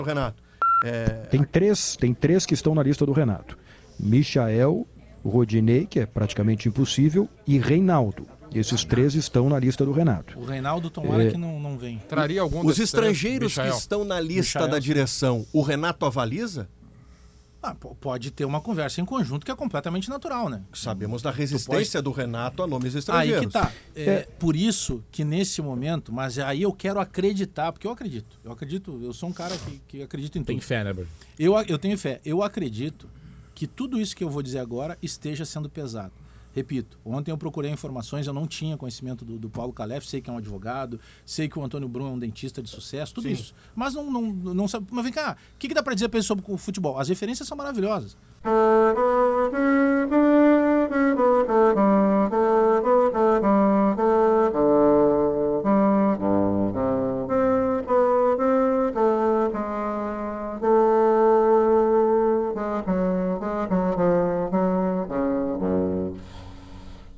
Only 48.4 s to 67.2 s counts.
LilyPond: \new Staff \with { instrumentName = "bassoon" } { \time 4/4 \tempo 4 = 108 a4 b4 cis'4 d'4~ | d'8 cis'8 b8 a8 g4 a4 | b8 a8 g4 a4 d4~ | d4 g4 g,4 c4 |
c'4 b4 c'4 a4 | gis2 a2~ | a4. gis8 fis4 gis8 fis8 | f4 fis4 cis4 fis,4 | }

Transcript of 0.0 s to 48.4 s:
do Renato. É, Tem três, tem três que estão na lista do Renato. Michael, Rodinei, que é praticamente impossível, e Reinaldo. Esses três estão na lista do Renato. O Reinaldo, tomara É. que não, não vem. Traria algum os estrangeiros que estão na lista Michael, da direção, o Renato avaliza? Ah, po- pode ter uma conversa em conjunto que é completamente natural, né? Sabemos da resistência do Renato a nomes estrangeiros. Aí que tá. É, Por isso que nesse momento, mas aí eu quero acreditar, porque eu acredito. Eu acredito, eu sou um cara que, que acredita em Tem tudo. fé, né? Eu, eu tenho fé. Eu acredito que tudo isso que eu vou dizer agora esteja sendo pesado. Repito, ontem eu procurei informações, eu não tinha conhecimento do, do Paulo Calef, sei que é um advogado, sei que o Antônio Bruno é um dentista de sucesso, tudo isso. Mas não, não, não sabe. Mas vem cá, o que, que dá para dizer eles sobre o futebol? As referências são maravilhosas.